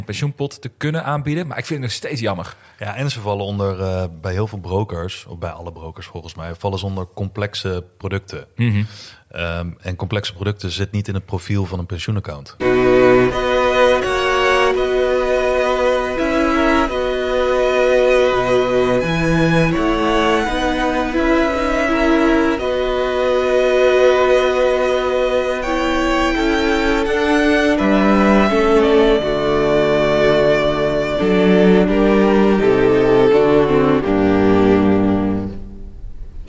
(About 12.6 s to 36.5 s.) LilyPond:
<<
  \new Staff \with { instrumentName = "violin" } { \time 4/4 \tempo 4 = 84 b'4 dis''4 fis''4 dis''4~ | dis''4 e''4 dis''2~ | dis''4 gis''4 fis''2 | e''2 dis''2~ |
dis''2~ dis''16 g''4.~ g''16~ | g''16 fis''4 e''4. d''4~ d''16~ | d''2. ais'4 | a'2 g'2 | }
  \new Staff \with { instrumentName = "violin" } { \time 4/4 fis'4 b'4 cis''4 b'4~ | b'4. ais'8 b'2~ | b'2 cis''4 b'4~ | b'4 ais'4 b'2~ |
b'2~ b'16 cis''4 a'8.~ | a'4~ a'16 b'4 a'4 fis'8.~ | fis'2 a'4 g'4~ | g'4 fis'4 d'2 | }
  \new Staff \with { instrumentName = "viola" } { \time 4/4 dis'4 fis'2.~ | fis'4 e'4 fis'2~ | fis'4 e'2 dis'4 | e'8 dis'8 e'4 fis'2~ |
fis'2~ fis'16 e'4.~ e'16~ | e'16 d'2 cis'4 a8.~ | a2 d'2 | dis'4 d'8 c'8 ais2 | }
  \new Staff \with { instrumentName = "cello" } { \time 4/4 b,4 b4 ais4 b4~ | b4 cis'4 b2 | b,4 e4 a4 b4 | cis'2 b2~ |
b2.~ b16 cis'8.~ | cis'16 d'4 g4 a4 d8.~ | d2 fis4 g4 | c4 d4 g,2 | }
>>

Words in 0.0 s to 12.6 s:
pensioenpot te kunnen aanbieden. Maar ik vind het nog steeds jammer. Ja, en ze vallen onder, bij heel veel brokers, of bij alle brokers volgens mij, vallen ze onder complexe producten. Ehm, en complexe producten zit niet in het profiel van een pensioenaccount.